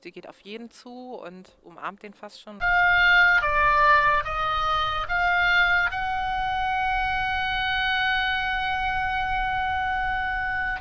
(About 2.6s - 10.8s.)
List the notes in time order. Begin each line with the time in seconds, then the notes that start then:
2.60 F5
3.41 D5
4.24 D#5
5.08 F5
5.91 F#5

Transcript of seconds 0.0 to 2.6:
Die geht auf jeden zu und umarmt den fast schon.